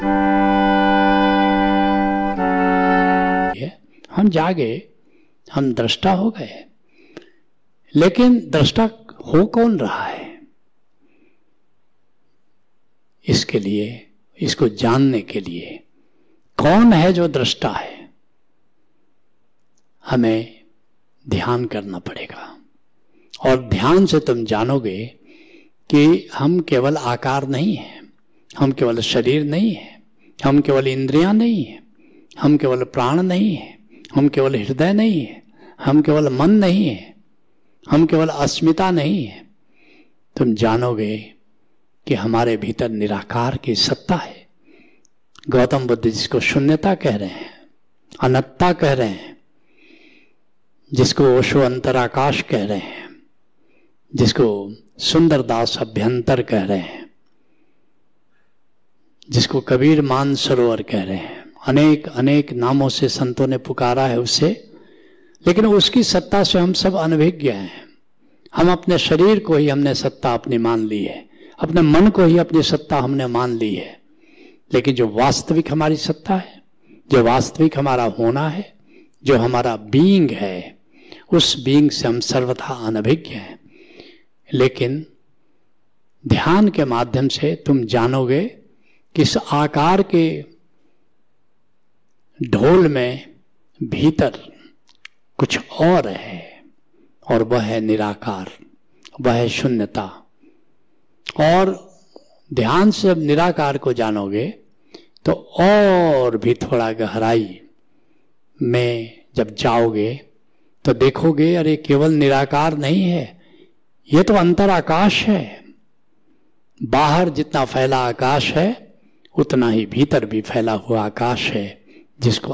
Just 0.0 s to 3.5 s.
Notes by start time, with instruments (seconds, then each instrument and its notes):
0.00 bassoon G3, clarinet D4, oboe B4, flute G5
2.34 bassoon F#3, clarinet C#4, oboe A4, flute F#5